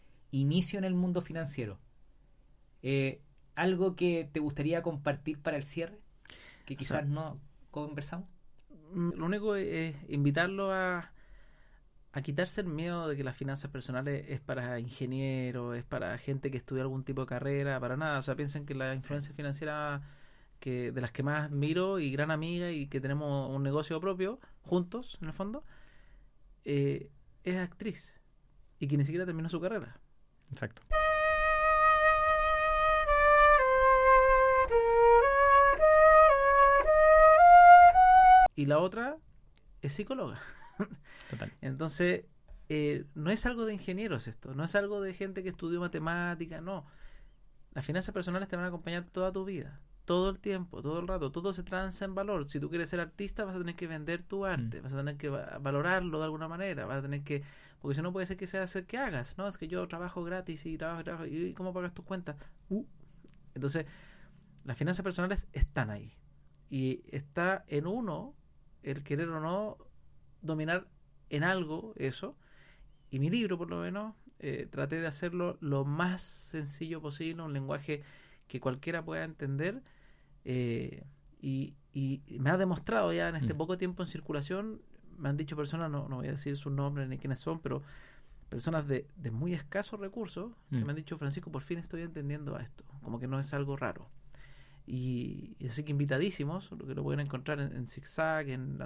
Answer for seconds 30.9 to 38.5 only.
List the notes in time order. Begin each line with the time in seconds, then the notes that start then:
30.91 D#5
33.06 D5
33.58 C5
34.70 A#4
35.21 C#5
35.78 D#5
36.28 C#5
36.84 D#5
37.37 F5
37.92 F#5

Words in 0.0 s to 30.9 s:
inicio en el mundo financiero. Eh, ¿Algo que te gustaría compartir para el cierre? Que quizás no conversamos. Mm, lo único es invitarlo a, a quitarse el miedo de que las finanzas personales es para ingenieros, es para gente que estudia algún tipo de carrera, para nada. O sea, piensen que la influencia financiera que de las que más admiro y gran amiga y que tenemos un negocio propio juntos, en el fondo, eh, es actriz y que ni siquiera terminó su carrera. Exacto.